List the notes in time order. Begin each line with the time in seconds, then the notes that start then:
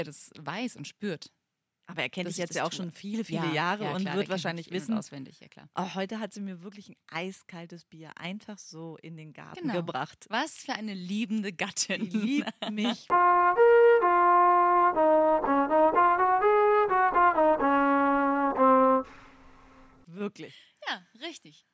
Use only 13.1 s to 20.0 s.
13.10 F4
13.56 A#4
14.01 F4
14.94 D#4
15.45 C#4
15.69 D#4
15.95 F4
16.18 F#4
16.41 G#4
16.89 F#4
17.14 F4
17.34 D#4
17.60 C#4
18.56 C4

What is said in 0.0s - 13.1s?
das weiß und spürt. Aber er kennt dich ich jetzt ja auch tue. schon viele, viele Ja, Jahre ja, und klar, der wird wahrscheinlich und wissen. Auswendig, ja klar. Oh, heute hat sie mir wirklich ein eiskaltes Bier einfach so in den Garten Genau. gebracht. Was für eine liebende Gattin. Die liebt mich